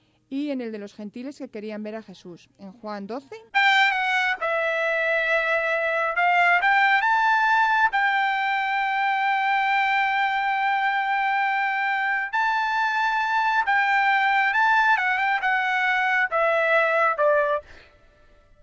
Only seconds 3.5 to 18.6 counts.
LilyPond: \new Staff \with { instrumentName = "trumpet" } { \time 4/4 \tempo 4 = 136 g''4 fis''4 e''2~ | e''2 f''4 g''4 | a''2 g''2~ | g''1~ |
g''1 | a''2. g''4~ | g''4 a''4 fis''8 g''8 fis''4~ | fis''4 e''2 d''4 | }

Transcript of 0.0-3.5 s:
y en el de los gentiles que querían ver a Jesús, en Juan 12,